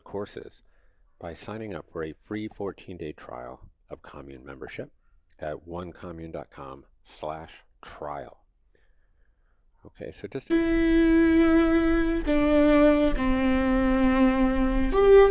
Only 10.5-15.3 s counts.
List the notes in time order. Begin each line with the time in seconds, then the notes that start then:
10.50 E4
12.26 D4
13.16 C4
14.92 G4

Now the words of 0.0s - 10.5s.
courses by signing up for a free 14-day trial of Commune membership at onecommune.com slash trial. Okay, so just